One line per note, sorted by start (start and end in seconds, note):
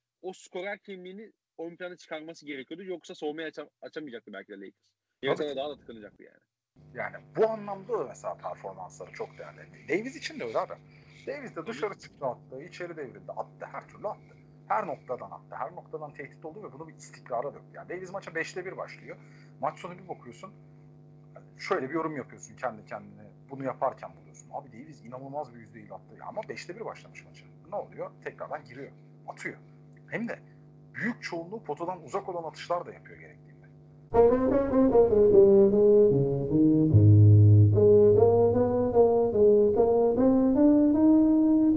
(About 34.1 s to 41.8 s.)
34.14 34.30 A#3
34.30 34.50 C4
34.50 34.70 C#4
34.70 34.91 C4
34.91 35.09 A#3
35.09 35.29 G#3
35.32 35.71 G3
35.71 36.10 G#3
36.10 36.49 C#3
36.49 36.90 D#3
36.91 37.71 G#2
37.74 38.15 G#3
38.15 38.53 A#3
38.53 38.92 B3
38.92 39.33 A#3
39.33 39.73 G#3
39.75 40.16 A#3
40.16 40.55 C4
40.55 40.93 D4
40.93 41.74 D#4